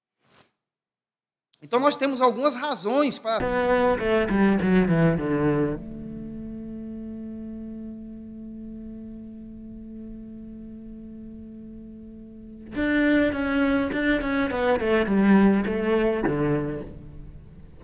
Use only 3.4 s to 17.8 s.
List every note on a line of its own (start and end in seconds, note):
3.40 3.98 B3
3.99 4.28 A3
4.29 4.58 G3
4.61 4.88 F#3
4.88 5.17 E3
5.17 5.75 D3
5.75 12.74 A3
12.75 13.32 D4
13.32 13.90 C#4
13.92 14.21 D4
14.21 14.50 C#4
14.50 14.79 B3
14.79 15.06 A3
15.06 15.64 G3
15.65 16.23 A3
16.23 16.81 D3